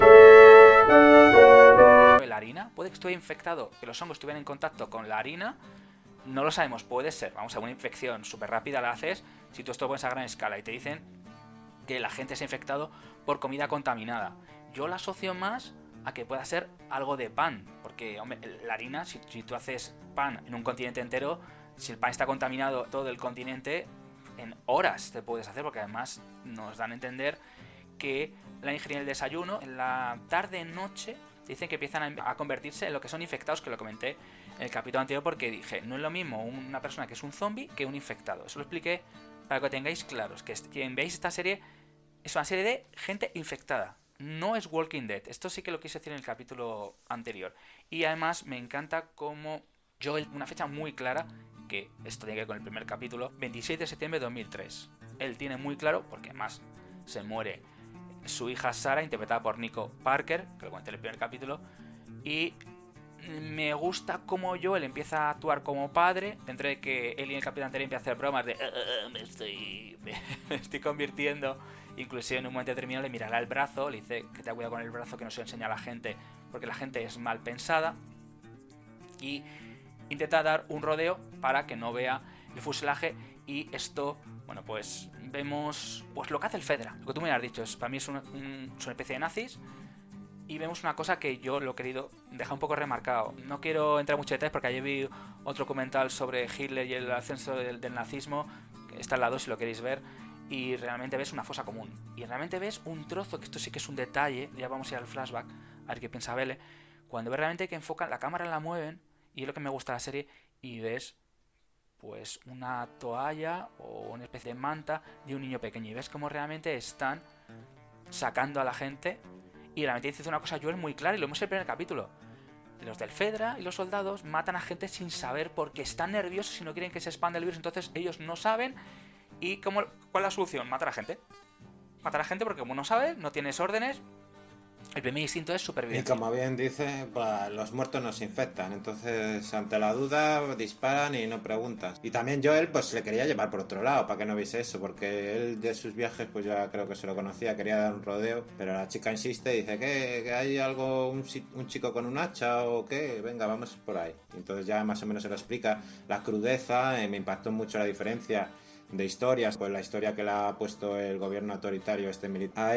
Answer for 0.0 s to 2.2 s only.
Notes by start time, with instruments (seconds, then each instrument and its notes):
0.00 tuba A3, trombone A4, horn C#5, trumpet E5
0.88 tuba D4, horn D5, trumpet F#5
1.33 tuba A#3, trombone F#4, horn C#5
1.75 tuba B3, horn B4, trumpet D5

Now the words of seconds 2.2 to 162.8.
de la harina, puede que estuviera infectado, que los hongos estuvieran en contacto con la harina, no lo sabemos, puede ser, vamos a una infección súper rápida la haces, si tú esto pones a gran escala y te dicen que la gente se ha infectado por comida contaminada. Yo la asocio más a que pueda ser algo de pan. Porque, hombre, la harina, si, tú haces pan en un continente entero, si el pan está contaminado todo el continente, en horas te puedes hacer, porque además nos dan a entender que la ingeniería del desayuno, en la tarde-noche, dicen que empiezan a, convertirse en lo que son infectados, que lo comenté en el capítulo anterior, porque dije, no es lo mismo una persona que es un zombie que un infectado. Eso lo expliqué para que tengáis claros, que quien veáis esta serie es una serie de gente infectada no es Walking Dead. Esto sí que lo quise decir en el capítulo anterior. Y además me encanta como yo, una fecha muy clara, que esto tiene que ver con el primer capítulo, 26 de septiembre de 2003. Él tiene muy claro, porque además se muere su hija Sara, interpretada por Nico Parker, que lo comenté en el primer capítulo, y me gusta como yo él empieza a actuar como padre, dentro de que él y el capitán anterior empieza a hacer bromas de eh, eh, eh, me, estoy, me, estoy convirtiendo Inclusive en un momento determinado le mirará el brazo, le dice que te cuidado con el brazo, que no se enseña a la gente, porque la gente es mal pensada. Y intenta dar un rodeo para que no vea el fuselaje y esto, bueno, pues vemos pues lo que hace el Fedra, lo que tú me has dicho, es, para mí es una, especie de nazis y vemos una cosa que yo lo he querido dejar un poco remarcado. No quiero entrar mucho en detalles porque ayer vi otro documental sobre Hitler y el ascenso del, nazismo, está al lado si lo queréis ver, y realmente ves una fosa común. Y realmente ves un trozo, que esto sí que es un detalle, ya vamos a ir al flashback, a ver qué piensa Vele, cuando ves realmente que enfocan, la cámara la mueven, y es lo que me gusta de la serie, y ves pues una toalla o una especie de manta de un niño pequeño y ves cómo realmente están sacando a la gente y realmente dice una cosa Joel muy clara y lo hemos en el primer capítulo. Los del Fedra y los soldados matan a gente sin saber porque están nerviosos y no quieren que se expanda el virus, entonces ellos no saben y cómo, ¿cuál es la solución? Matar a gente. Matar a gente porque como no sabes, no tienes órdenes, el primer instinto es supervivencia. Y como bien dice, los muertos nos infectan. Entonces, ante la duda, disparan y no preguntas. Y también Joel, pues le quería llevar por otro lado, para que no viese eso. Porque él de sus viajes, pues ya creo que se lo conocía, quería dar un rodeo. Pero la chica insiste, dice que, que hay algo, un, un, chico con un hacha o qué. Venga, vamos por ahí. Entonces ya más o menos se lo explica. La crudeza, eh, me impactó mucho la diferencia de historias, pues la historia que le ha puesto el gobierno autoritario este militar a